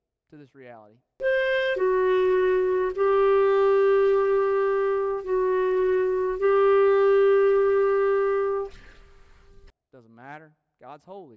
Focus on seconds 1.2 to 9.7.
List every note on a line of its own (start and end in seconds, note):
1.20 1.76 C5
1.76 2.92 F#4
2.95 5.24 G4
5.24 6.39 F#4
6.39 8.69 G4